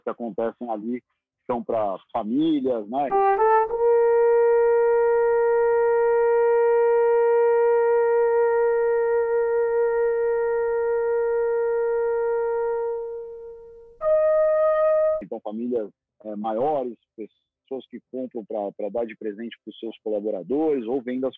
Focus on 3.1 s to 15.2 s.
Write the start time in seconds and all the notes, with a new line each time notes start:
3.10 G4
3.38 A4
3.69 A#4
14.01 D#5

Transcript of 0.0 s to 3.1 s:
que acontecem ali são para famílias, né?